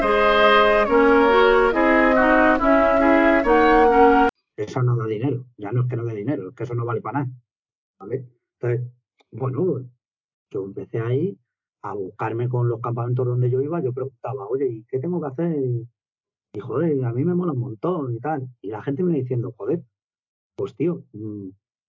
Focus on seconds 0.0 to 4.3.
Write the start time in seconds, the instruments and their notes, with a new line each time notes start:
0.00 bassoon G#3, clarinet G#4, oboe C5, flute D#5
0.84 bassoon A#3, clarinet C#4, oboe A#4, flute C#5
1.29 clarinet F#4
1.71 bassoon C4, clarinet E4, oboe G#4, flute D#5
2.15 clarinet D#4, oboe F#4
2.58 clarinet C#4, bassoon C#4, oboe E4, flute E5
2.99 clarinet E4, oboe G#4
3.43 bassoon A#3, clarinet D#4, oboe C#5, flute F#5
3.87 clarinet C#4, oboe A#4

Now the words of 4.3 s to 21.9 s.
Eso no da dinero. Ya no es que no dé dinero, es que eso no vale para nada. ¿Vale? Entonces, bueno, yo empecé ahí a buscarme con los campamentos donde yo iba. Yo preguntaba, oye, ¿y qué tengo que hacer? Y, joder, a mí me mola un montón y tal. Y la gente me diciendo, joder, pues tío, mm,